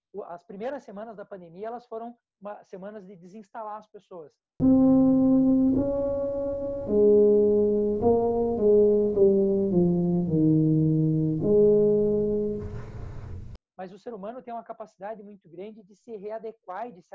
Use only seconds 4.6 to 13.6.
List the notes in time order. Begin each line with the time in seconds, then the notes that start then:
4.60 C4
5.75 C#4
6.87 G#3
8.01 A#3
8.57 G#3
9.15 G3
9.71 F3
10.27 D#3
11.42 G#3